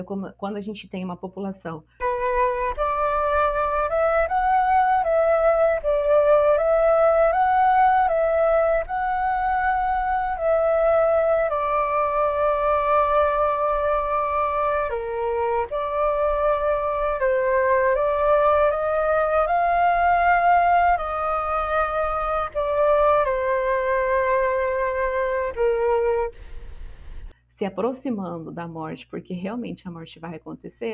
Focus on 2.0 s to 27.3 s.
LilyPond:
\new Staff \with { instrumentName = "flute" } { \time 4/4 \tempo 4 = 79 b'4 d''4. e''8 fis''4 | e''4 d''4 e''4 fis''4 | e''4 fis''2 e''4~ | e''8 d''2.~ d''8~ |
d''4 ais'4 d''2 | c''4 d''4 dis''4 f''4~ | f''4 dis''2 d''4 | c''2. ais'4 | }